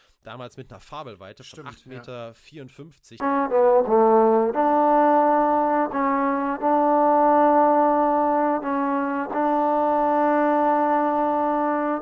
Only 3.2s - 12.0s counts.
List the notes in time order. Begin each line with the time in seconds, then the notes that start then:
3.20 C#4
3.49 B3
3.86 A3
4.53 D4
5.92 C#4
6.59 D4
8.61 C#4
9.33 D4